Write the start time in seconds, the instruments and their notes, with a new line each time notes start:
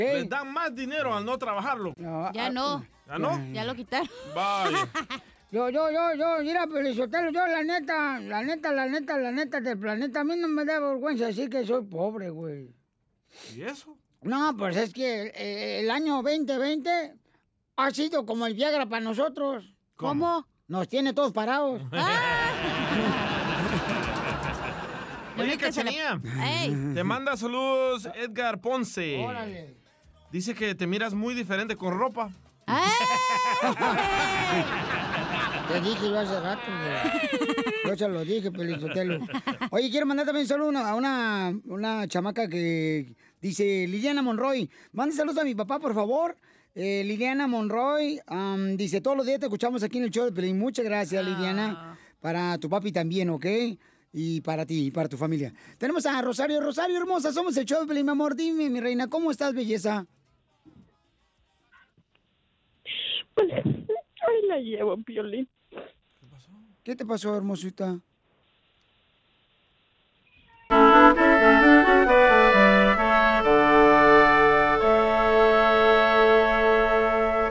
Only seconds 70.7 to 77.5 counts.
70.70 bassoon A3, clarinet C#4, oboe E4, flute A4
70.91 bassoon B3, clarinet D4
71.14 bassoon C#4, clarinet E4, oboe A4, flute E5
71.39 bassoon A3, clarinet C#4
71.60 bassoon D4, clarinet D4, flute F#5
71.82 bassoon C#4, clarinet F#4
72.05 bassoon B3, clarinet B4, oboe D5
72.28 bassoon A3
72.51 bassoon G3, flute E5
72.96 bassoon A3, clarinet A4, oboe C#5
73.43 bassoon D3, oboe D5, flute F#5
74.79 bassoon A3, oboe C#5, flute E5